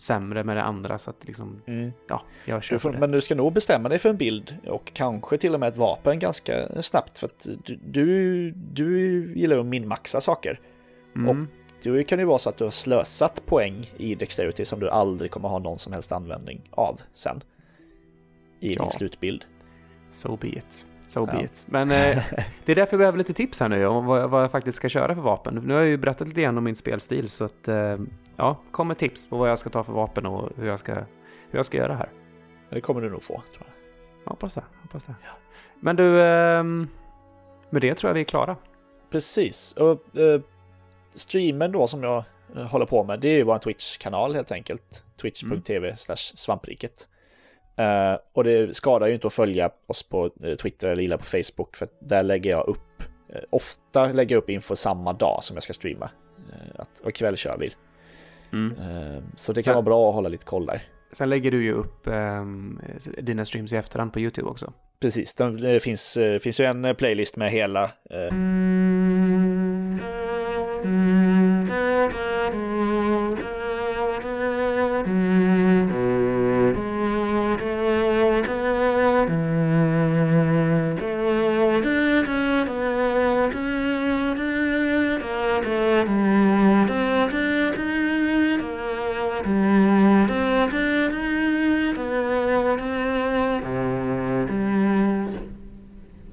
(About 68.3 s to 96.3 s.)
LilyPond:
\new Staff \with { instrumentName = "cello" } { \time 4/4 \tempo 4 = 71 fis2 ais4 fis4 | b8 ais8 gis4 ais4 b4 | fis4 b,4 gis4 a4 | b4 e2 a4 |
d'8 cis'8 b4 cis'4 d'4 | ais8 a8 g4 c'8 d'8 dis'4 | ais4 g4 c'8 d'8 dis'4 | b4 c'4 c4 g4 | }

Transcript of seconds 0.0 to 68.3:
sämre med det andra så att liksom, Mm. ja, jag kör får, det. men du ska nog bestämma dig för en bild och kanske till och med ett vapen ganska snabbt. För att du, du, gillar att minmaxa saker. Mm. Det kan ju vara så att du har slösat poäng i Dexterity som du aldrig kommer ha någon som helst användning av sen. I Ja. din slutbild. So be it. So Ja. Men eh, det är därför jag behöver lite tips här nu om vad, jag- vad jag faktiskt ska köra för vapen. Nu har jag ju berättat lite grann om min spelstil så att eh, ja, kom med tips på vad jag ska ta för vapen och hur jag ska, hur jag ska göra här. Det kommer du nog få, tror jag. Hoppas det. Hoppas det. Men du, ehm, med det tror jag vi är klara. Precis. Och eh, streamen då som jag eh, håller på med, det är ju vår Twitch-kanal helt enkelt. Twitch.tv slash svampriket. Eh, och det skadar ju inte att följa oss på eh, Twitter eller gilla på Facebook för där lägger jag upp, eh, ofta lägger jag upp info samma dag som jag ska streama. Eh, att, och kväll kör vi. Mm. Så det kan vara bra att hålla lite koll där. Sen lägger du ju upp eh, dina streams i efterhand på YouTube också. Precis, det finns, finns ju en playlist med hela